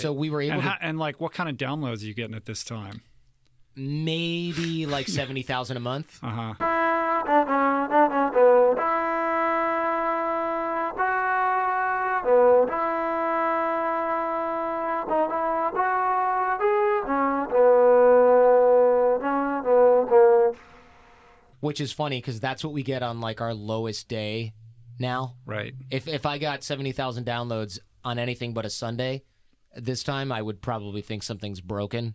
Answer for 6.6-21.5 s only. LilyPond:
\new Staff \with { instrumentName = "trombone" } { \time 4/4 \tempo 4 = 138 e'4. d'8 cis'4 d'8 cis'8 | b4 e'2.~ | e'2 fis'2~ | fis'4 b4 e'2~ |
e'2.~ e'8 dis'8 | e'4 fis'2 gis'4 | cis'4 b2.~ | b4 cis'4 b4 ais4 | }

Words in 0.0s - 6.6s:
so we were able and, to how- and like, what kind of downloads are you getting at this time? maybe like 70,000 a month, Uh huh.